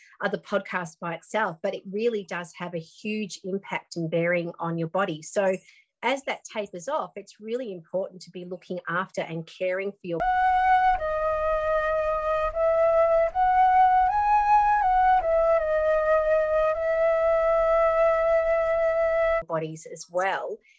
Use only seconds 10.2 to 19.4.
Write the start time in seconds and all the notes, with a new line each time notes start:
10.20 F#5
10.98 D#5
12.53 E5
13.32 F#5
14.08 G#5
14.82 F#5
15.21 E5
15.59 D#5
16.73 E5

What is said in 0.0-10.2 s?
other podcast by itself, but it really does have a huge impact and bearing on your body. So, as that tapers off, it's really important to be looking after and caring for your